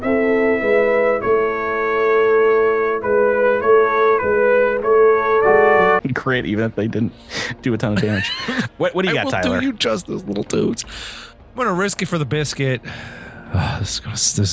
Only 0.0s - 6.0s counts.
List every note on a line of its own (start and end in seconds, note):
0.00 0.61 C4
0.00 5.40 E4
0.00 0.60 A4
0.00 1.21 E5
0.60 1.21 G#3
0.60 1.20 B4
1.21 3.03 A3
1.21 3.02 A4
1.21 3.01 C#5
3.02 3.61 G#3
3.02 3.61 B4
3.02 3.62 B4
3.61 4.21 A3
3.61 4.21 A4
3.61 4.18 C#5
4.18 4.82 G#3
4.18 4.78 B4
4.18 4.82 B4
4.82 5.42 A3
4.82 5.99 A4
4.82 5.41 C#5
5.41 5.76 G#3
5.41 5.99 F#4
5.41 5.99 D5
5.76 5.99 F#3